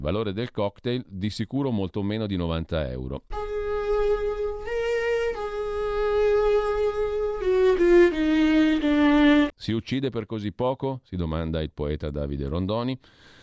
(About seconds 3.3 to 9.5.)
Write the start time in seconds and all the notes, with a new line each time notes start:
3.32 G#4
4.66 A#4
5.35 G#4
7.41 F#4
7.78 F4
8.11 D#4
8.80 D4